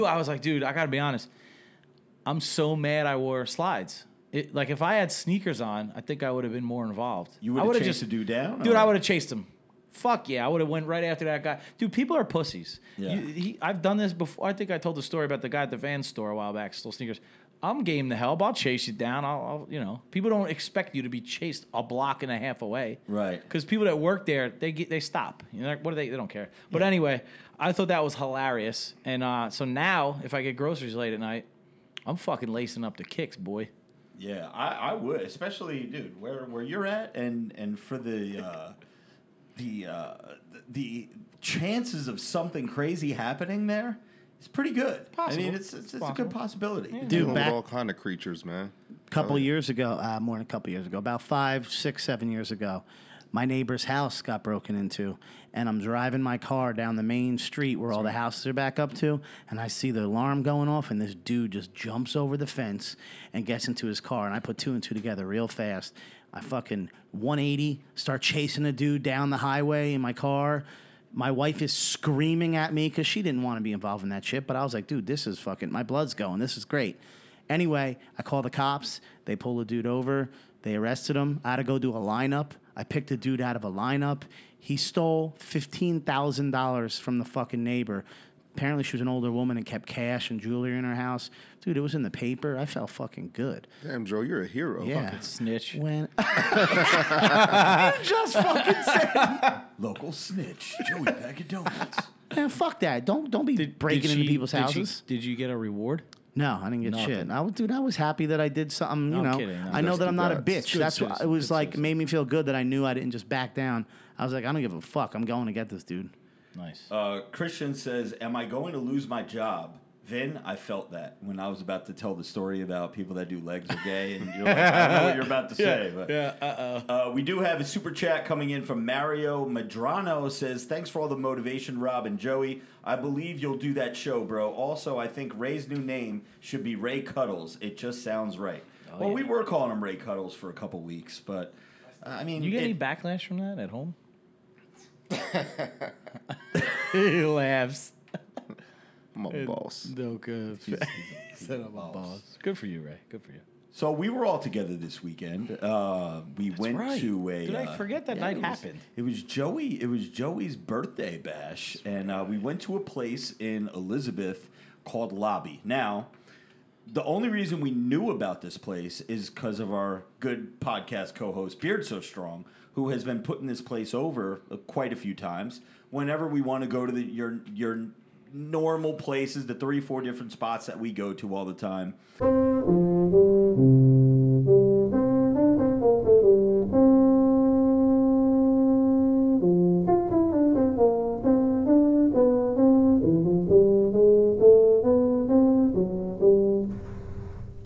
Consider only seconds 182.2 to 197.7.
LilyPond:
\new Staff \with { instrumentName = "tuba" } { \time 4/4 \tempo 4 = 133 c'4 f4 g4 c4~ | c4 g4 c'4 d'8 c'8 | ais8 a8 g4 c'2~ | c'1 |
f4 f'8 e'8 d'8 c'8 ais4 | c'4 d'4 b4 c'4 | e8 f8 g4 gis4 a4 | b4 c'4 fis4 g4 | }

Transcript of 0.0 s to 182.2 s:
I was like, "Dude, I gotta be honest. I'm so mad I wore slides." It, like if I had sneakers on, I think I would have been more involved. You I would have chased the dude down? Dude, or- I would have chased him. Fuck yeah, I would have went right after that guy. Dude, people are pussies. Yeah. You- he, I've done this before. I think I told the story about the guy at the van store a while back, stole sneakers. I'm game to help. I'll chase you down. I'll, I'll you know, people don't expect you to be chased a block and a half away. Right. Because people that work there, they get, they stop. You know, what do they? They don't care. But anyway, I thought that was hilarious. And uh, so now, if I get groceries late at night, I'm fucking lacing up the kicks, boy. Yeah, I, I would, especially, dude, where where you're at, and and for the uh, the uh, the chances of something crazy happening there. It's pretty good. I mean, it's it's, it's a good possibility. Dude, with back- all kind of creatures, man. A couple years ago, uh, more than a couple years ago, about five, six, seven years ago, my neighbor's house got broken into, and I'm driving my car down the main street where all the houses are back up to, and I see the alarm going off, and this dude just jumps over the fence and gets into his car, and I put two and two together real fast. I fucking 180, start chasing the dude down the highway in my car. My wife is screaming at me because she didn't want to be involved in that shit, but I was like, dude, this is fucking, my blood's going. This is great. Anyway, I call the cops. They pull the dude over. They arrested him. I had to go do a lineup. I picked a dude out of a lineup. He stole $15,000 from the fucking neighbor. Apparently, she was an older woman and kept cash and jewelry in her house. Dude, it was in the paper. I felt fucking good. Damn, Joe, you're a hero. Yeah. Snitch. When you Just fucking said local snitch, Joey Bag of Donuts. man, fuck that. Don't don't be breaking Did into she- people's did she- houses. did you get a reward? No, I didn't get Nothing. shit. I was, dude, I was happy that I did something. You I'm know, kidding. I'm I know that I'm not a bitch. Good That's what it was good like. citizen. Made me feel good that I knew I didn't just back down. I was like, I don't give a fuck. I'm going to get this dude. Nice. Uh, Christian says, "Am I going to lose my job?" Vin, I felt that when I was about to tell the story about people that do legs are gay, and you're like, I know what you're about to say, but yeah. Uh oh. Uh, we do have a super chat coming in from Mario Madrano. Says, "Thanks for all the motivation, Rob and Joey. I believe you'll do that show, bro. Also, I think Ray's new name should be Ray Cuddles. It just sounds right. well, we were calling him Ray Cuddles for a couple weeks, but uh, I mean, You get any backlash from that at home? he laughs. I'm a boss. No good. Said I'm a boss. Good for you, Ray. Good for you. so we were all together this weekend. Uh, we went right. to a. Did I uh, forget that night it was- happened? It was Joey. It was Joey's birthday bash, and uh, we went to a place in Elizabeth called Lobby. Now, the only reason we knew about this place is because of our good podcast co-host Beard So Strong, who has been putting this place over uh, quite a few times. Whenever we want to go to the your your normal places, the three four different spots that we go to all the time,